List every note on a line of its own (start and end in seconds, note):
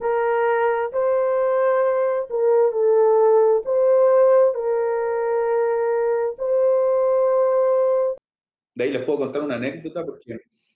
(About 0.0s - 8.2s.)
0.00 0.91 A#4
0.92 2.29 C5
2.30 2.71 A#4
2.71 3.62 A4
3.65 4.54 C5
4.54 6.36 A#4
6.38 8.18 C5